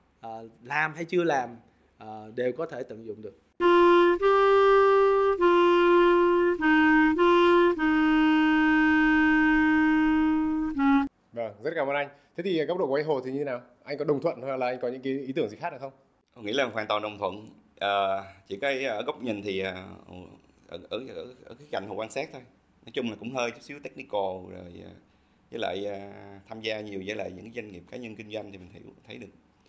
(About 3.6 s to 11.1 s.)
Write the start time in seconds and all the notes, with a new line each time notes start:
3.60 F4
4.19 G4
5.38 F4
6.58 D#4
7.15 F4
7.75 D#4
10.74 C#4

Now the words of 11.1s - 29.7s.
Vâng, rất cảm ơn anh. Thế thì góc độ của anh Hồ thì như thế nào? Anh có đồng thuận hay là anh có những cái ý tưởng gì khác được không? Tôi nghĩ là hoàn toàn đồng thuận. À, chỉ cái ở góc nhìn thì ở, ở, ở, ở cái cạnh hồ quan sát thôi. Nói chung là cũng hơi chút xíu technical rồi với lại à, tham gia nhiều với lại những doanh nghiệp cá nhân kinh doanh thì mình hiểu thấy được.